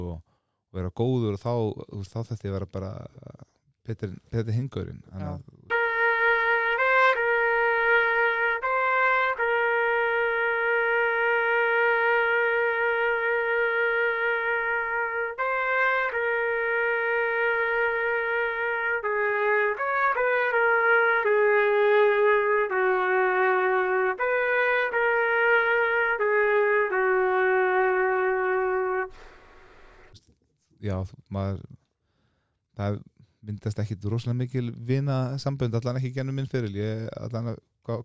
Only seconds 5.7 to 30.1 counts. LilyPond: \new Staff \with { instrumentName = "trumpet" } { \time 4/4 \tempo 4 = 82 ais'4. c''8 ais'2 | c''4 ais'2.~ | ais'1~ | ais'4~ ais'16 c''4 ais'4.~ ais'16~ |
ais'2~ ais'16 gis'4 cis''8 b'16~ | b'16 ais'4 gis'2 fis'8.~ | fis'4~ fis'16 b'4 ais'4.~ ais'16 | gis'4 fis'2. | }